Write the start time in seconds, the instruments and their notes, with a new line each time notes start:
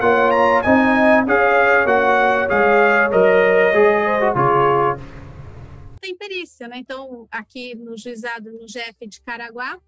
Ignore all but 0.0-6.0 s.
0.00 tuba A#3, trombone F4, horn C#5, trumpet F#5
0.30 trumpet A#5
0.62 tuba C4, trombone D#4, horn D#5, trumpet G#5
1.26 tuba C#4, trombone G#4, horn C#5, trumpet F5
1.85 tuba A#3, trombone F#4, trumpet F#5
2.48 tuba G#3, trombone G#4, trumpet F5
3.11 tuba F#3, trombone A#4, trumpet D#5
3.73 tuba G#3, trombone G#4
4.04 horn C5
4.20 trombone F#4
4.34 tuba C#3, trombone F4, horn G#4, trumpet C#5